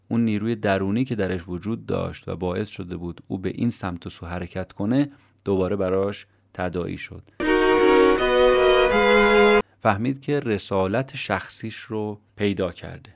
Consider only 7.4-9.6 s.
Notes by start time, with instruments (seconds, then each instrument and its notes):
7.40 cello D#4, viola D#4, violin A#4
7.47 violin F#4
7.80 cello C#4
8.17 cello B3, viola F#4, violin B4 D#5
8.52 cello A#3
8.90 cello G#3, viola G#4, violin F5